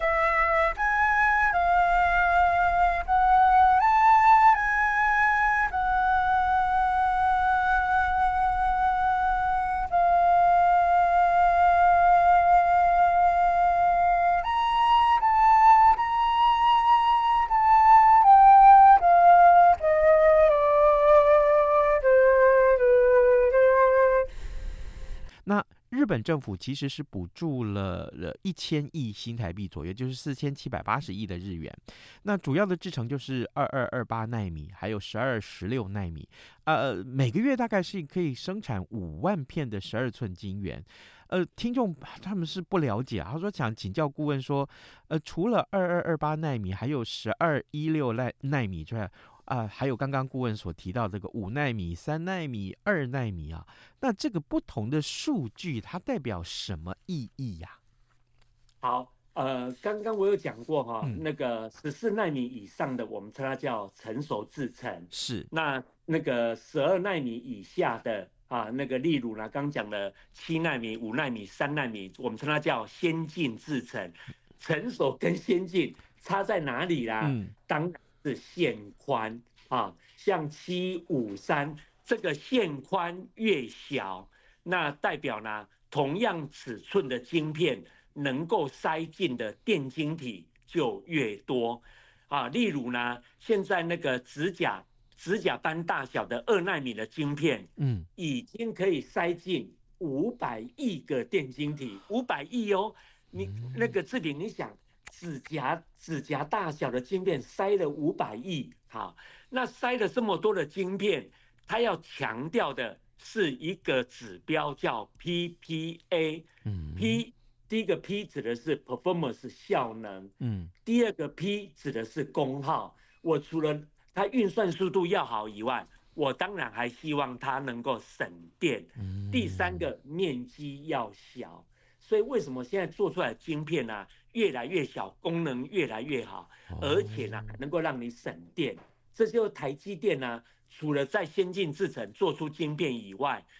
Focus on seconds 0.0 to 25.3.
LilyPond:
\new Staff \with { instrumentName = "flute" } { \time 4/4 \tempo 4 = 79 e''4 gis''4 f''2 | fis''4 a''4 gis''4. fis''8~ | fis''1~ | fis''4 f''2.~ |
f''2. ais''4 | a''4 ais''2 a''4 | g''4 f''4 dis''4 d''4~ | d''4 c''4 b'4 c''4 | }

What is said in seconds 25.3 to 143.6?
那日本政府其实是补助了了一千亿新台币左右，就是四千七百八十亿的日元。那主要的制程就是二二二八奈米，还有十二十六奈米。呃，每个月大概是可以生产五万片的十二寸晶圆。呃，听众他们是不了解，他说想请教顾问说，呃，除了二二二八奈米，还有十二一六奈奈米之外。啊，还有刚刚顾问所提到这个五纳米、三纳米、二纳米啊，那这个不同的数据它代表什么意义呀？好，呃，刚刚我有讲过哈，嗯、那个十四纳米以上的，我们称它叫成熟制程。是。那那个十二纳米以下的啊，那个例如呢，刚讲的七纳米、五纳米、三纳米，我们称它叫先进制程。成熟跟先进差在哪里啦？嗯，当。是线宽啊，像七五三这个线宽越小，那代表呢，同样尺寸的晶片能够塞进的电晶体就越多啊。例如呢，现在那个指甲指甲般大小的二纳米的晶片，嗯，已经可以塞进五百亿个电晶体，五百亿哦。你那个志平，你想指甲指甲大小的晶片塞了五百亿，好，那塞了这么多的晶片，它要强调的是一个指标叫 PPA，嗯，P 第一个 P 指的是 performance 效能，嗯，第二个 P 指的是功耗。我除了它运算速度要好以外，我当然还希望它能够省电。第三个面积要小，所以为什么现在做出来的晶片呢、啊，越来越小，功能越来越好，而且呢还能够让你省电。这就是台积电呢、啊，除了在先进制程做出晶片以外，